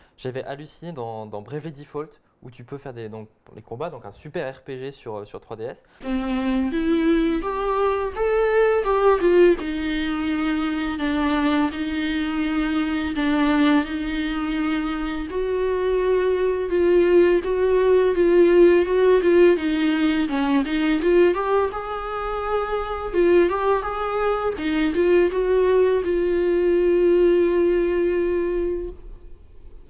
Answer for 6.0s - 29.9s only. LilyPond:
\new Staff \with { instrumentName = "viola" } { \time 4/4 \tempo 4 = 84 c'4 e'4 g'4 a'4 | g'8 f'8 dis'2 d'4 | dis'2 d'4 dis'4~ | dis'4 fis'2 f'4 |
fis'4 f'4 fis'8 f'8 dis'4 | cis'8 dis'8 f'8 g'8 gis'2 | f'8 g'8 gis'4 dis'8 f'8 fis'4 | f'1 | }